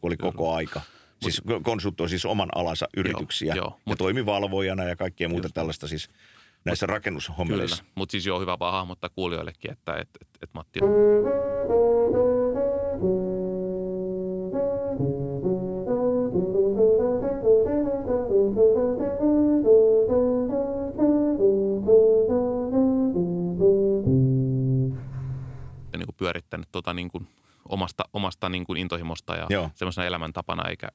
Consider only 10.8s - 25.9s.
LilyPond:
\new Staff \with { instrumentName = "tuba" } { \time 4/4 \tempo 4 = 136 gis4 cis'4 ais4 b4 | cis'4 fis2.~ | fis8 cis'4 cis4 fis4 b8~ | b8 fis8 g8 a8 b8 cis'8 a8 d'8 |
cis'8 b8 g8 a8 b8 cis'8 d'4 | a4 b4 cis'4 d'4 | g4 a4 b4 c'4 | f4 g4 c2 | }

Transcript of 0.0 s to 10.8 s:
oli koko aika. Siis konsulttoi siis oman alansa yrityksiä joo, ja mut- toimi valvojana ja kaikkea muuta Just. tällaista siis näissä rakennushommelissa. Kyllä, mutta siis joo, hyvä vaan hahmottaa kuulijoillekin, että et, et, et Matti